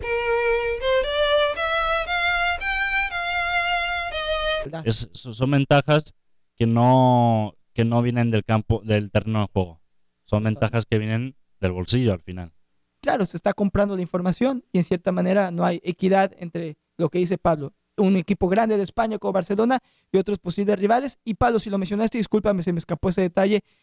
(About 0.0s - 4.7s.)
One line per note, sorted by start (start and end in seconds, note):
0.02 0.80 A#4
0.80 1.03 C5
1.03 1.55 D5
1.56 2.06 E5
2.06 2.57 F5
2.60 3.10 G5
3.10 4.11 F5
4.11 4.62 D#5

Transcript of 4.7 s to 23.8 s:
Es- so- son ventajas que no, que no vienen del campo, del terreno de juego. Son ventajas que vienen del bolsillo al final. claro, se está comprando la información y en cierta manera no hay equidad entre lo que dice Pablo, un equipo grande de España como Barcelona y otros posibles rivales. Y Pablo, si lo mencionaste, discúlpame, se me escapó ese detalle.